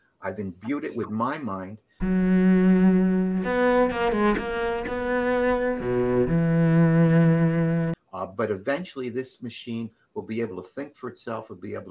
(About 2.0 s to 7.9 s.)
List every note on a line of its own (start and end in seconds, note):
2.00 3.43 F#3
3.44 3.90 B3
3.90 4.11 A#3
4.11 4.35 G#3
4.37 4.85 A#3
4.87 5.80 B3
5.80 6.27 B2
6.27 7.94 E3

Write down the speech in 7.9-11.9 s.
uh, but eventually this machine will be able to think for itself, will be able